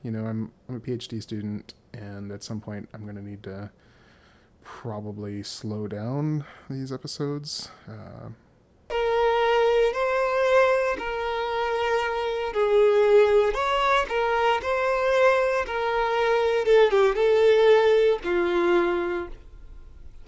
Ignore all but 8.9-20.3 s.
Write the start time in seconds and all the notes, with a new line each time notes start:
8.90 A#4
9.93 C5
10.98 A#4
12.53 G#4
13.54 C#5
14.09 A#4
14.62 C5
15.66 A#4
16.65 A4
16.91 G4
17.15 A4
18.24 F4